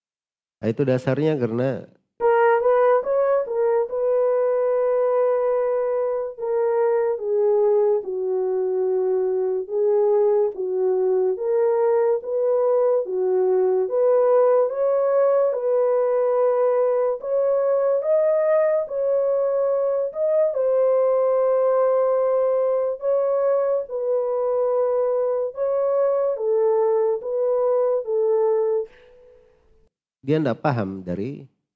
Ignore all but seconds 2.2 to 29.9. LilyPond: \new Staff \with { instrumentName = "horn" } { \time 4/4 \tempo 4 = 72 ais'8 b'8 cis''8 ais'8 b'2~ | b'4 ais'4 gis'4 fis'4~ | fis'4 gis'4 fis'4 ais'4 | b'4 fis'4 b'4 cis''4 |
b'2 cis''4 dis''4 | cis''4. dis''8 c''2~ | c''4 cis''4 b'2 | cis''4 a'4 b'4 a'4 | }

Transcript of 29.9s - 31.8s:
dia tidak paham dari